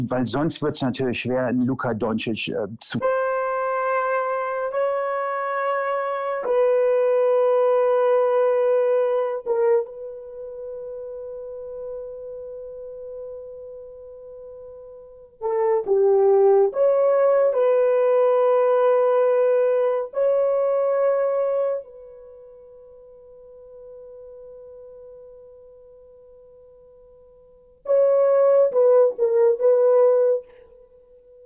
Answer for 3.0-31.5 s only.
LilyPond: \new Staff \with { instrumentName = "horn" } { \time 4/4 \tempo 4 = 70 c''2 cis''2 | b'2.~ b'8 ais'8 | b'1~ | b'2~ b'8 a'8 g'4 |
cis''4 b'2. | cis''2 b'2~ | b'1~ | b'4 cis''4 b'8 ais'8 b'4 | }